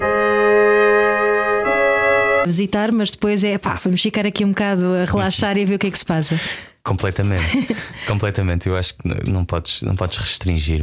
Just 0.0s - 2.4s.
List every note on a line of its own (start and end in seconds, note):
0.00 1.63 G#3
0.00 2.45 G#4
0.00 1.63 C5
0.00 1.64 D#5
1.63 2.45 C#4
1.63 2.45 C#5
1.63 2.45 E5